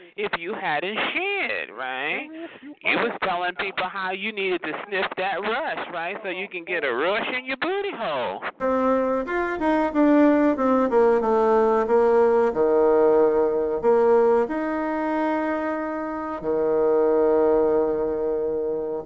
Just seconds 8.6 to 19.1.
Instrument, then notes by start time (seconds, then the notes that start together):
bassoon
8.60 C4
9.26 F4
9.59 D#4
9.93 D4
10.57 C4
10.89 A#3
11.21 A3
11.87 A#3
12.53 D#3
13.81 A#3
14.48 D#4
16.41 D#3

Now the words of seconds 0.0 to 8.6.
if you hadn't shared, right? You was telling people how you needed to sniff that rush, right? So you can get a rush in your booty hole,